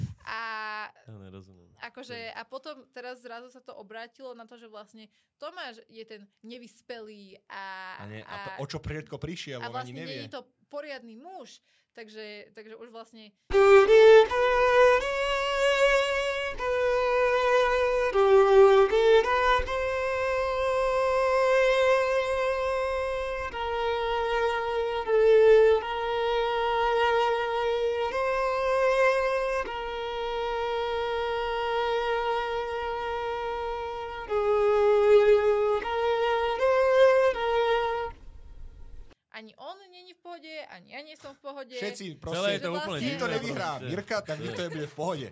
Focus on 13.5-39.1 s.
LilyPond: \new Staff \with { instrumentName = "violin" } { \time 4/4 \tempo 4 = 78 g'8 a'8 b'4 cis''2 | b'2 g'4 a'8 b'8 | c''1~ | c''4 ais'2 a'4 |
ais'2. c''4~ | c''4 ais'2.~ | ais'2. gis'4~ | gis'4 ais'4 c''4 ais'4 | }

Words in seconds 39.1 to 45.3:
ani on není v pohode, ani ja nie som v pohode. Všetci, Celé proste, je to úplne vlastne- nikto divné, nevyhrá. Mirka, tak nikto nebude v pohode.